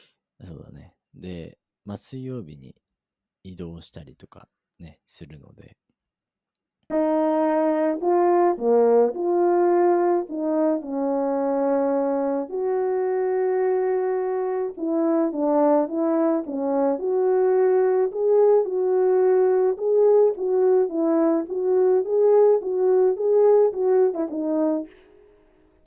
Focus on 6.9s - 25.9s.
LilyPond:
\new Staff \with { instrumentName = "horn" } { \time 4/4 \tempo 4 = 107 dis'2 f'4 ais4 | f'2 dis'4 cis'4~ | cis'2 fis'2~ | fis'2 e'4 d'4 |
e'4 cis'4 fis'2 | gis'4 fis'2 gis'4 | fis'4 e'4 fis'4 gis'4 | fis'4 gis'4 fis'8. e'16 dis'4 | }